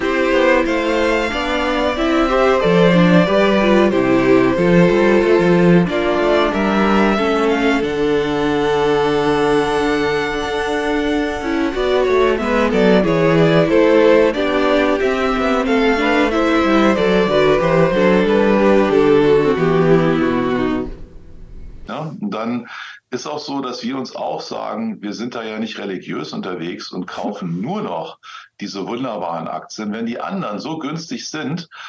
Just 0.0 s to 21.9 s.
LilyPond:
<<
  \new Staff \with { instrumentName = "violin" } { \time 4/4 \tempo 4 = 92 c''4 f''2 e''4 | d''2 c''2~ | c''4 d''4 e''4. f''8 | fis''1~ |
fis''2. e''8 d''8 | cis''8 d''8 c''4 d''4 e''4 | f''4 e''4 d''4 c''4 | b'4 a'4 g'4 fis'4 | }
  \new Staff \with { instrumentName = "violin" } { \time 4/4 g'4 c''4 d''4. c''8~ | c''4 b'4 g'4 a'4~ | a'4 f'4 ais'4 a'4~ | a'1~ |
a'2 d''8 cis''8 b'8 a'8 | gis'4 a'4 g'2 | a'8 b'8 c''4. b'4 a'8~ | a'8 g'4 fis'4 e'4 dis'8 | }
  \new Staff \with { instrumentName = "viola" } { \time 4/4 e'2 d'4 e'8 g'8 | a'8 d'8 g'8 f'8 e'4 f'4~ | f'4 d'2 cis'4 | d'1~ |
d'4. e'8 fis'4 b4 | e'2 d'4 c'4~ | c'8 d'8 e'4 a'8 fis'8 g'8 d'8~ | d'4.~ d'16 c'16 b2 | }
  \new Staff \with { instrumentName = "cello" } { \time 4/4 c'8 b8 a4 b4 c'4 | f4 g4 c4 f8 g8 | a16 f8. ais8 a8 g4 a4 | d1 |
d'4. cis'8 b8 a8 gis8 fis8 | e4 a4 b4 c'8 b8 | a4. g8 fis8 d8 e8 fis8 | g4 d4 e4 b,4 | }
>>